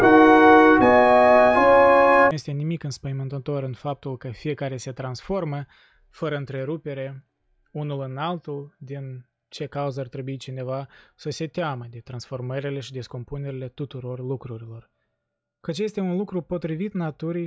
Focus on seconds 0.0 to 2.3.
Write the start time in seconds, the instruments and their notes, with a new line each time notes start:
0.00 tuba D#4, trombone F#4, horn A#4, trumpet F#5
0.80 tuba B3, horn D#5, trumpet G#5
1.54 tuba C#4, trombone F4, horn C#5